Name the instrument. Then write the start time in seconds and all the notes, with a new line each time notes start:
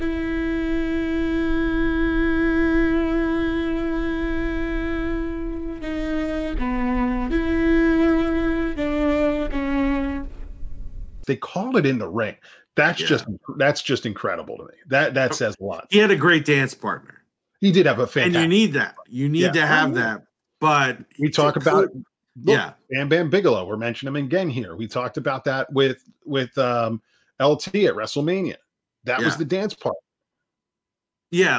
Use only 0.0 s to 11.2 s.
viola
0.00 E4
5.81 D#4
6.58 B3
7.30 E4
8.76 D4
9.51 C#4